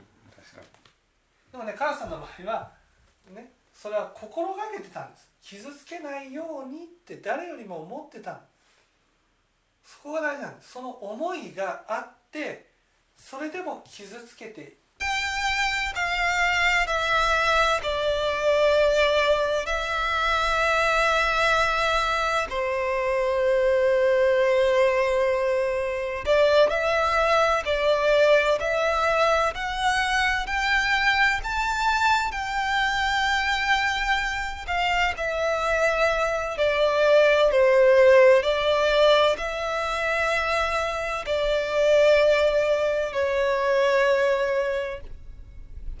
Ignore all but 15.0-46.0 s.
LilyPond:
\new Staff \with { instrumentName = "violin" } { \time 4/4 \tempo 4 = 64 g''4 f''4 e''4 d''4~ | d''4 e''2. | c''1 | d''8 e''4 d''4 e''4 fis''8~ |
fis''8 g''4 a''4 g''4.~ | g''4 f''8 e''4. d''4 | c''4 d''4 e''2 | d''2 cis''2 | }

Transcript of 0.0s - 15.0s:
確かに。でもね母さんの場合はねそれは心がけてたんです。傷つけないようにって誰よりも思ってたそこが大事なんです。その思いがあってそれでも傷つけて